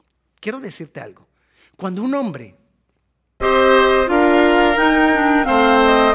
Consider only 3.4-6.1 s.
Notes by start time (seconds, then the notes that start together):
3.40 C4 G4 C5 D#5
4.06 D4 F4 A#4 F5
4.77 D#4 G5
5.13 D4
5.44 A3 C4 C5 F5
5.84 D#5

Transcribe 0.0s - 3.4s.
Quiero decirte algo. Cuando un hombre